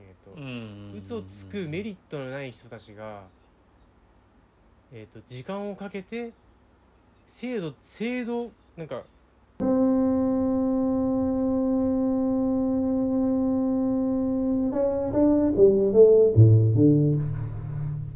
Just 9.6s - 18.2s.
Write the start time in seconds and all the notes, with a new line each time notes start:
9.60 C4
14.72 C#4
15.12 D4
15.56 G3
15.93 A3
16.35 A2
16.74 D3